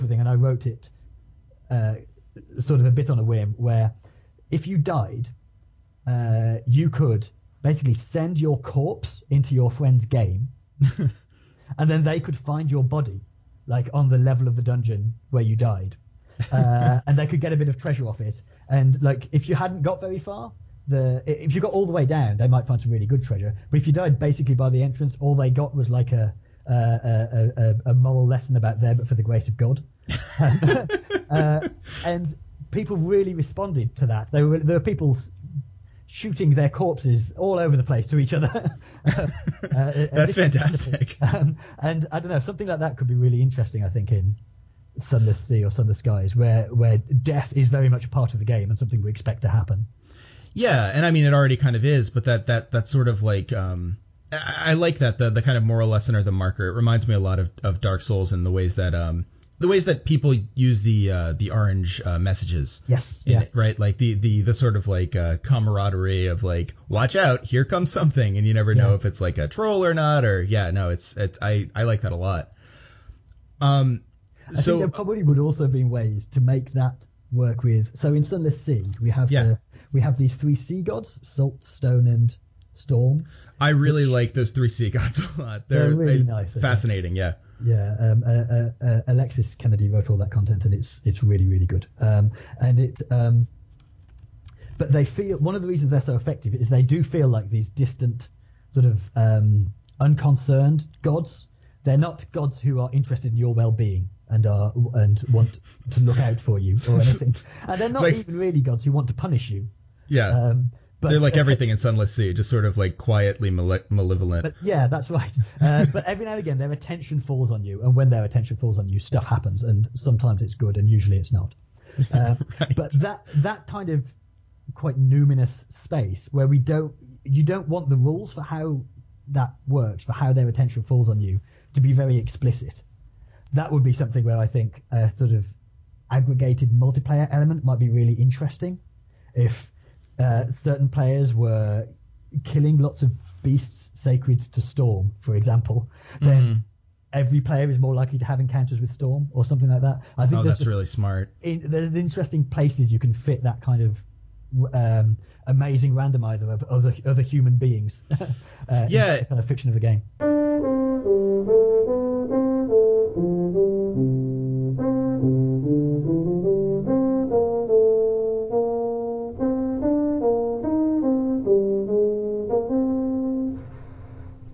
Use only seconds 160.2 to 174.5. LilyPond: \new Staff \with { instrumentName = "tuba" } { \time 4/4 \tempo 4 = 144 d'4 c'4 g4 a4 | b4 c'4 a4 f4 | g4 c2 c'4 | c4 d4 e8 f8 g4 |
c'4 ais4 a2 | ais2 c'4 d'4 | ais4 dis'4 c'4 g4 | gis4. ais8 c'2 | }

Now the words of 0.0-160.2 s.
a thing, and I wrote it uh, sort of a bit on a whim, where if you died, uh, you could basically send your corpse into your friend's game, and then they could find your body, like on the level of the dungeon where you died, uh, and they could get a bit of treasure off it. And like, if you hadn't got very far, the if you got all the way down, they might find some really good treasure. But if you died basically by the entrance, all they got was like a a, a, a, a moral lesson about there, but for the grace of God. uh, and people really responded to that. There were there were people shooting their corpses all over the place to each other. Uh, uh, That's fantastic. Um, and I don't know, something like that could be really interesting. I think in Sunless Sea or Sunless Skies, where where death is very much a part of the game and something we expect to happen. Yeah, and I mean it already kind of is, but that that that sort of like um I, I like that the the kind of moral lesson or the marker. It reminds me a lot of, of Dark Souls and the ways that um the ways that people use the uh, the orange uh, messages. Yes, yeah. it, right? Like the, the, the sort of like uh, camaraderie of like, watch out, here comes something, and you never know if it's like a troll or not, or yeah, no, it's it's I I like that a lot. Um, I so think there probably would also have been ways to make that work with. So in Sunless Sea, we have Yeah. the, we have these three sea gods: Salt, Stone, and Storm. I really like those three sea gods a lot. They're really they- nice, fascinating. Yeah. Yeah, um, uh, uh, uh, Alexis Kennedy wrote all that content, and it's it's really really good. Um, and it, um, but they feel one of the reasons they're so effective is they do feel like these distant, sort of um, unconcerned gods. They're not gods who are interested in your well-being and are and want to look out for you or anything. And they're not Like- even really gods who want to punish you. Yeah. But They're like everything in Sunless Sea, just sort of like quietly male- malevolent. But yeah, that's right. Uh, but every now and again, their attention falls on you, and when their attention falls on you, stuff happens, and sometimes it's good, and usually it's not. Uh, Right. But that that kind of quite numinous space where we don't, you don't want the rules for how that works, for how their attention falls on you, to be very explicit. That would be something where I think a sort of aggregated multiplayer element might be really interesting. If uh, certain players were killing lots of beasts sacred to Storm, for example, then every player is more likely to have encounters with Storm or something like that. I think Oh, that's just- really smart. in, there's interesting places you can fit that kind of um, amazing randomizer of other other human beings. uh, Yeah. in the kind of fiction of the game.